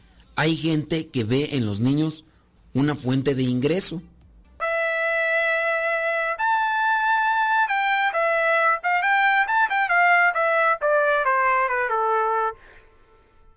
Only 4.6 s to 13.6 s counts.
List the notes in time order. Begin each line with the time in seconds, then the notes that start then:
4.60 E5
6.38 A5
7.68 G5
8.13 E5
8.83 F5
9.02 G5
9.47 A5
9.69 G5
9.89 F5
10.34 E5
10.81 D5
11.24 C5
11.68 B4
11.89 A4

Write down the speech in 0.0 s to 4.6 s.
hay gente que ve en los niños una fuente de ingreso,